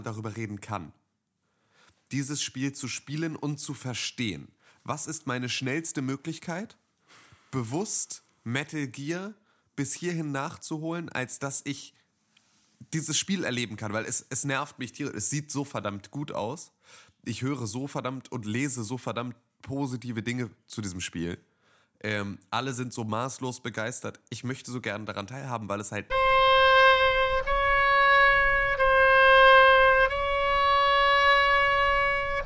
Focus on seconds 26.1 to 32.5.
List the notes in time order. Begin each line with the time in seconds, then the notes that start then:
26.10 C5
27.45 C#5
28.78 C5
30.09 C#5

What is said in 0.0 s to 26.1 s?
darüber reden kann, dieses Spiel zu spielen und zu verstehen. Was ist meine schnellste Möglichkeit, bewusst Metal Gear bis hierhin nachzuholen, als dass ich dieses Spiel erleben kann, weil es, es nervt mich tierisch. Es sieht so verdammt gut aus. Ich höre so verdammt und lese so verdammt positive Dinge zu diesem Spiel. Ähm, alle sind so maßlos begeistert. Ich möchte so gerne daran teilhaben, weil es halt